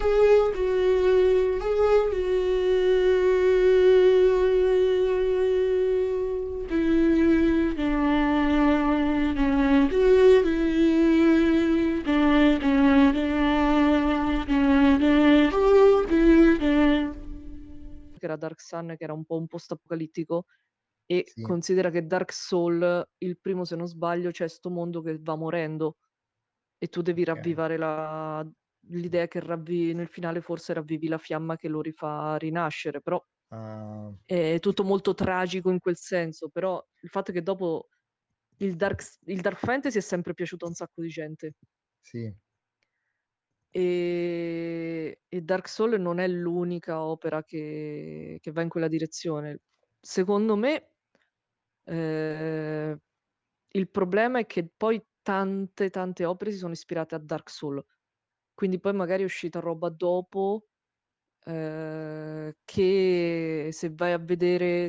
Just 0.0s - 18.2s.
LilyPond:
\new Staff \with { instrumentName = "viola" } { \time 4/4 \tempo 4 = 112 gis'4 fis'2 gis'4 | fis'1~ | fis'1~ | fis'8 e'2 d'4.~ |
d'4. cis'4 fis'4 e'8~ | e'2~ e'8 d'4 cis'8~ | cis'8 d'2~ d'8 cis'4 | d'4 g'4 e'4 d'4 | }